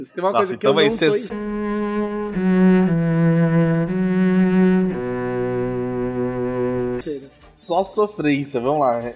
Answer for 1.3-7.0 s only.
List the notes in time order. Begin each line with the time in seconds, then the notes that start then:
1.30 G#3
2.34 F#3
2.87 E3
3.87 F#3
4.93 B2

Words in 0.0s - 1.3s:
Se tem uma Nossa, coisa que então eu vai não ser tô inteiro.